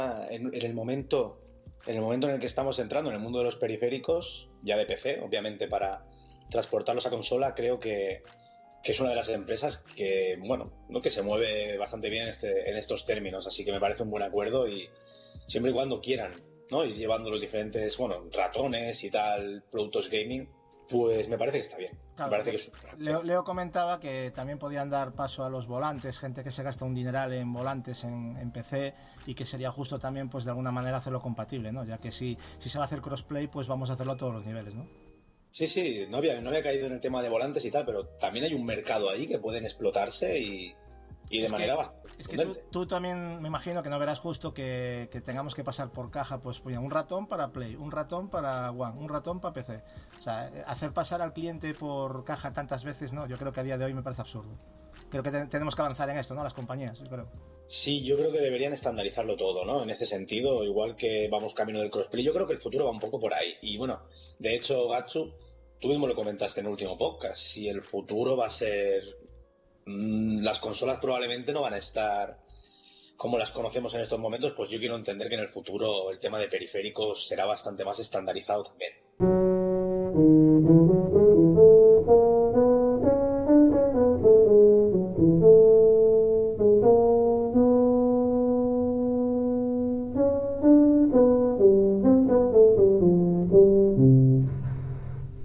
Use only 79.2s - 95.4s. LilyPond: \new Staff \with { instrumentName = "tuba" } { \time 4/4 \tempo 4 = 126 fis2 dis4 e8 fis8 | gis8 e8 a4 ais4 b4 | cis'4 d'8 cis'8 b8 a8 gis4 | fis8 e8 a2~ a8 gis8 |
ais4. b2~ b8~ | b2. cis'4 | d'4 b4 g4 c'8 b8 | a8 g8 f4 g4 c4 | }